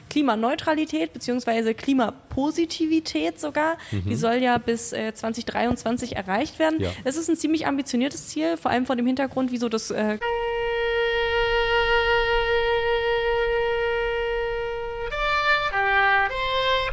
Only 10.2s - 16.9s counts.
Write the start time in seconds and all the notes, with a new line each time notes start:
10.21 A#4
15.10 D5
15.71 G4
16.29 C5